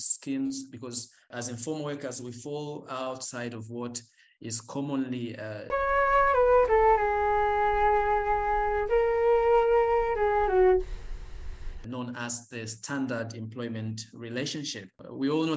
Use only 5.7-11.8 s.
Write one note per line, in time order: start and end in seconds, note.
5.70 6.34 C#5
6.34 6.65 B4
6.68 6.96 A4
6.96 8.88 G#4
8.89 10.15 A#4
10.15 10.47 G#4
10.47 10.79 F#4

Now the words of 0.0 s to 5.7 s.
schemes, because as informal workers, we fall outside of what is commonly uh,